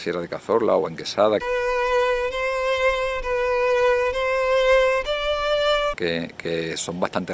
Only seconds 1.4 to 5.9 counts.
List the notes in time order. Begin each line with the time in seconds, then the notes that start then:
1.40 B4
2.30 C5
3.22 B4
4.13 C5
5.05 D5